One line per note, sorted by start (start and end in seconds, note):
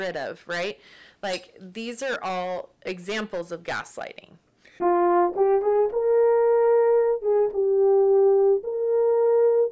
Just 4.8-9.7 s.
4.80 5.34 F4
5.36 5.62 G4
5.62 5.89 G#4
5.92 7.22 A#4
7.22 7.49 G#4
7.53 8.62 G4
8.63 9.71 A#4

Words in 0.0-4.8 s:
rid of, right? Like, these are all examples of gaslighting.